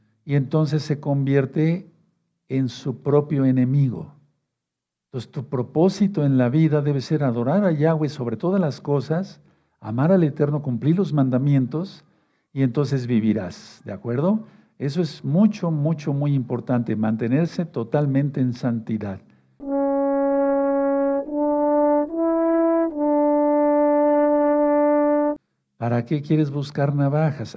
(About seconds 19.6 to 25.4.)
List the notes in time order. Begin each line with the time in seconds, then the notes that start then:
19.60 C#4
21.26 D4
22.08 E4
22.90 D4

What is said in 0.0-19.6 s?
y entonces se convierte en su propio enemigo. Entonces tu propósito en la vida debe ser adorar a Yahweh sobre todas las cosas, amar al Eterno, cumplir los mandamientos y entonces vivirás, ¿de acuerdo? Eso es mucho, mucho, muy importante, mantenerse totalmente en santidad.